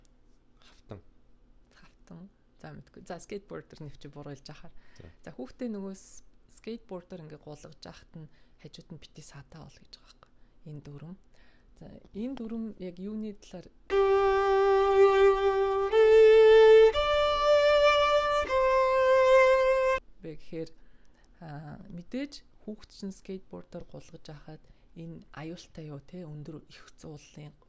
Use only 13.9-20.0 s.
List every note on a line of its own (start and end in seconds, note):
13.90 15.91 G4
15.91 16.92 A4
16.93 18.45 D5
18.48 19.98 C5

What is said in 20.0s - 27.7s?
бэ гэхээр Аа мэдээж хүүхд чинь скейтбордоор гулгаж байхад энэ аюултай юу те өндөр их зуулын